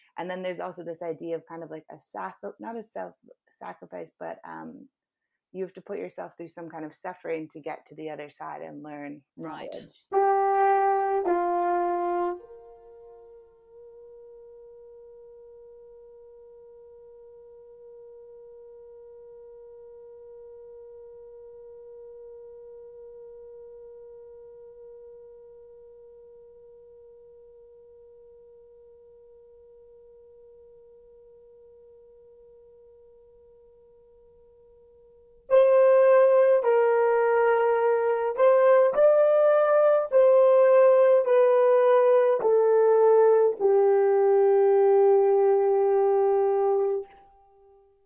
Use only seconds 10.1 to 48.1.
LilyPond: \new Staff \with { instrumentName = "horn" } { \time 4/4 \tempo 4 = 52 g'4 f'4 ais'2~ | ais'1~ | ais'1~ | ais'1~ |
ais'1~ | ais'2 c''4 ais'4~ | ais'8 c''8 d''4 c''4 b'4 | a'4 g'2. | }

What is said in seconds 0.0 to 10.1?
and then there's also this idea of kind of like a sacri- not a self sacrifice but um you have to put yourself through some kind of suffering to get to the other side and learn right knowledge.